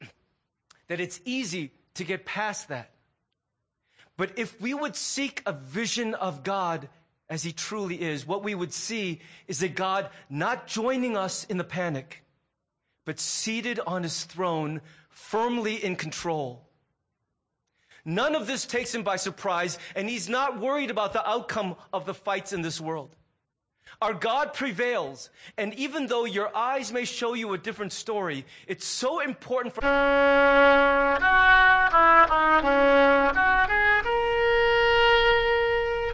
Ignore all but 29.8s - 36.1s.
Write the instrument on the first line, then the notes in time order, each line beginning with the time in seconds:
oboe
29.82 C#4
31.20 F#4
31.91 E4
32.29 D#4
32.62 C#4
33.35 F#4
33.68 G#4
34.04 A#4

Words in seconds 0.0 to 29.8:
that it's easy to get past that. But if we would seek a vision of God as He truly is, what we would see is a God not joining us in the panic, but seated on His throne, firmly in control. None of this takes Him by surprise, and He's not worried about the outcome of the fights in this world. Our God prevails. And even though your eyes may show you a different story, it's so important for